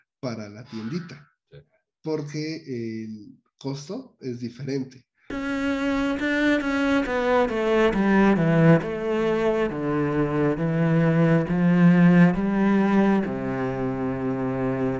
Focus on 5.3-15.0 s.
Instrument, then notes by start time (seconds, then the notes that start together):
cello
5.30 C#4
6.19 D4
6.60 C#4
7.05 B3
7.49 A3
7.94 G3
8.36 E3
8.82 A3
9.70 D3
10.57 E3
11.48 F3
12.34 G3
13.25 C3